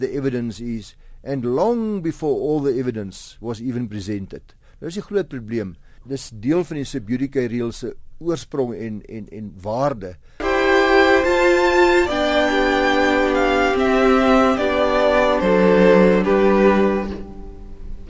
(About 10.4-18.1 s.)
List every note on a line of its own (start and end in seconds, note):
10.40 11.24 E4
10.40 11.23 G4
10.40 12.05 C5
10.40 11.24 G5
11.24 12.08 F4
11.24 12.07 A5
12.05 13.73 B3
12.05 13.74 D4
12.05 12.47 D5
12.05 13.34 G5
12.50 15.41 G4
13.34 13.75 F5
13.73 14.57 C4
13.73 14.57 E5
14.57 15.41 B3
14.57 17.08 D4
14.57 15.39 D5
15.39 16.24 F#3
15.39 16.23 A4
15.39 16.23 C5
16.23 17.10 G3
16.23 17.06 G4
16.23 17.07 B4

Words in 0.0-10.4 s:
the evidence is and long before all the evidence was even presented. Dit is 'n groot probleem. Dis deel van die subjudice reëls se oorsprong en en en waarde